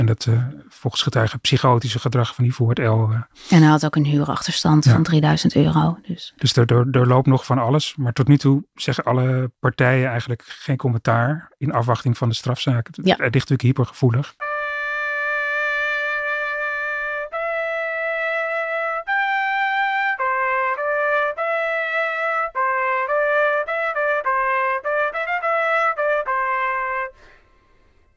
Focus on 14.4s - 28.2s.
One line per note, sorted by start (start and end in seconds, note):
14.40 17.28 D5
17.32 19.05 E5
19.06 20.18 G5
20.18 20.76 C5
20.76 21.34 D5
21.37 22.52 E5
22.54 23.07 C5
23.07 23.65 D5
23.66 23.94 E5
23.94 24.23 D5
24.24 24.82 C5
24.84 25.13 D5
25.13 25.26 E5
25.26 25.41 F5
25.41 25.96 E5
25.96 26.25 D5
26.26 27.13 C5